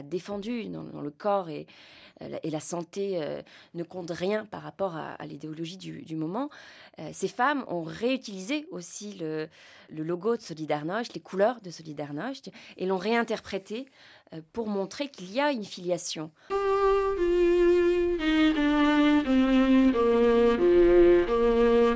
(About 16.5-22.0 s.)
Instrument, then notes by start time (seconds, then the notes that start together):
viola
16.50 G4
17.17 F4
18.19 D#4
18.55 D4
19.24 C4
19.93 A#3
20.58 F3
21.27 A#3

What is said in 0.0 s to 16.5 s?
défendues dans, le corps et, euh, la santé ne compte rien par rapport à, l'idéologie du, moment. ces femmes ont réutilisé aussi le, le logo de Solidarność, les couleurs de Solidarność, et l'ont réinterprété pour montrer qu'il y a une filiation